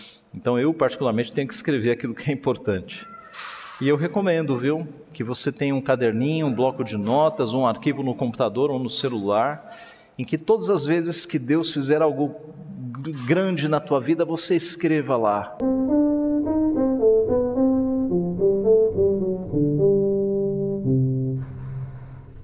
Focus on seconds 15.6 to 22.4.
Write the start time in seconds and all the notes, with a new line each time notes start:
15.60 C4
15.88 D4
16.45 D#4
16.75 C4
16.99 A3
17.28 B3
17.55 C4
18.09 F3
18.39 G3
18.64 A3
18.95 G3
19.19 F#3
19.52 D3
19.77 G3
20.84 C3